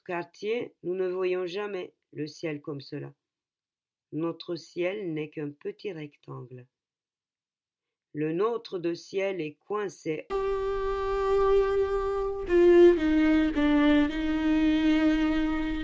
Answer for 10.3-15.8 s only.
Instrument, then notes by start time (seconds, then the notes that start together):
viola
10.30 G4
12.48 F4
12.97 D#4
13.55 D4
14.09 D#4